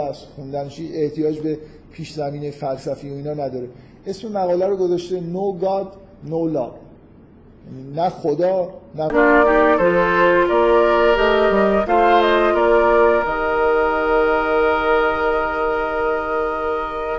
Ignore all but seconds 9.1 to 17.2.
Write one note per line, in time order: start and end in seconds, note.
9.10 9.79 A#3
9.10 9.44 D4
9.10 9.44 F4
9.10 9.78 D5
9.44 9.78 D#4
9.44 9.76 G4
9.76 10.47 F3
9.76 11.14 F4
9.76 10.45 A4
9.76 10.47 C5
10.48 11.17 A#3
10.48 11.86 A#4
10.48 11.17 D5
11.14 11.50 A3
11.14 11.83 G4
11.14 11.86 D#5
11.50 11.84 G3
11.86 12.53 A3
11.86 13.23 F4
11.86 12.54 C5
11.86 12.21 F5
12.21 12.55 D#5
12.53 13.22 A#3
12.53 17.18 A#4
12.53 13.24 D5
13.23 17.18 D#3
13.23 17.18 G4
13.23 17.18 D#5